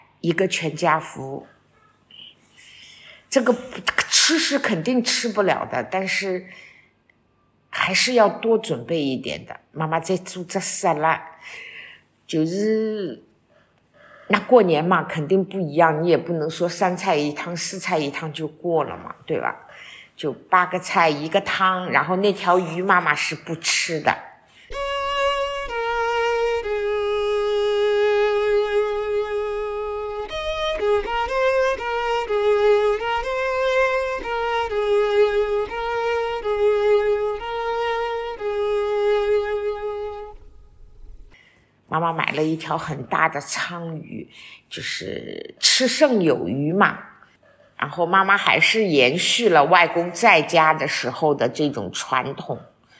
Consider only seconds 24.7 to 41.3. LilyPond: \new Staff \with { instrumentName = "violin" } { \time 4/4 \tempo 4 = 123 cis''2 ais'2 | gis'1~ | gis'2.~ gis'8 dis''8~ | dis''8 gis'8 ais'8 c''4 ais'4 gis'8~ |
gis'4 ais'8 c''2 ais'8~ | ais'8 gis'2 ais'4. | gis'2 ais'2 | gis'1 | }